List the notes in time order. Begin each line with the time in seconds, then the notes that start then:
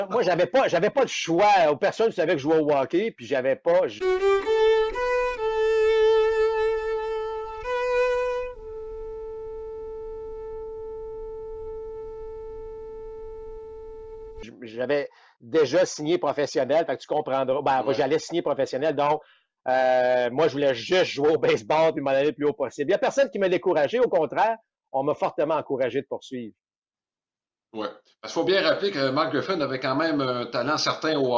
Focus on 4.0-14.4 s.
4.00 F#4
4.20 G4
4.45 A4
4.94 B4
5.36 A4
7.63 B4
8.54 A4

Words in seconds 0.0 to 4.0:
Moi, j'avais pas, j'avais pas de choix. Personne ne savait que je jouais au hockey, puis j'avais pas,